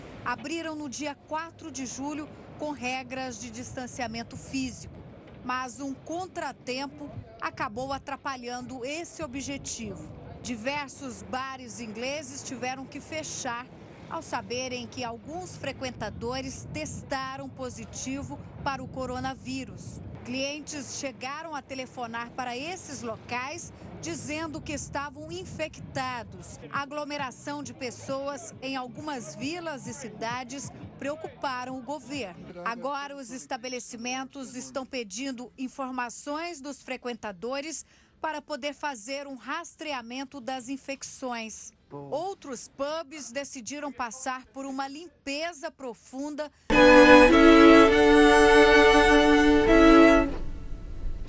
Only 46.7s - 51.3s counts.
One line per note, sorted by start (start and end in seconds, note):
46.70 47.30 B3
46.70 47.28 D4
46.70 47.30 B4
46.70 47.30 G#5
47.28 47.88 C#4
47.28 47.86 E4
47.28 50.24 A4
47.28 47.90 E5
47.88 49.64 D4
47.88 49.65 D4
47.88 49.66 F#5
49.66 50.28 C#4
49.66 50.25 E4
49.66 50.25 E5